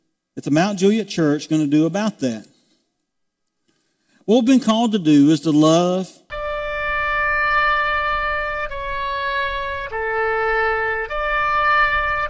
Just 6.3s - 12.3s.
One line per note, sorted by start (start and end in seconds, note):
6.30 8.69 D5
8.69 9.89 C#5
9.90 11.09 A4
11.09 12.29 D5